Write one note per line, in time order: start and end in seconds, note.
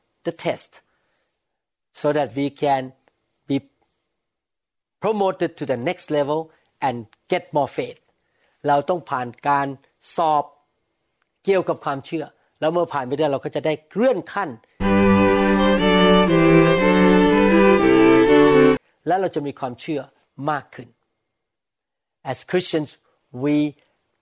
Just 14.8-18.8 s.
14.80 15.27 G2
14.80 16.26 D4
14.80 15.79 G4
14.80 15.56 B4
15.27 15.77 G3
15.56 15.78 C5
15.78 16.27 F#3
15.78 16.28 A4
15.78 16.27 D5
16.26 16.77 E3
16.26 16.75 E4
16.26 16.78 G4
16.26 17.26 C5
16.77 17.26 F#3
16.77 17.50 D4
16.77 17.51 A4
17.30 17.78 G3
17.30 17.80 B4
17.50 17.62 E4
17.50 18.25 G4
17.67 17.79 F4
17.78 18.25 C3
17.78 18.28 E4
17.78 18.77 A4
18.25 18.75 D3
18.25 18.51 D4
18.25 18.76 F#4
18.51 18.75 C4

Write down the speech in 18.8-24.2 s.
และเราจะมีความเชื่อมากขึ้น As Christians we